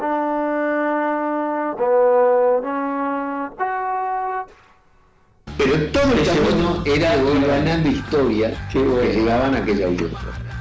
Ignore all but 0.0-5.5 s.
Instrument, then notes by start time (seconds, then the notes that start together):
trombone
0.00 D4
1.78 B3
2.62 C#4
3.59 F#4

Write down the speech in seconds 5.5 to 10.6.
Pero todo el camino era ganando historias que llegaban a aquella audiencia.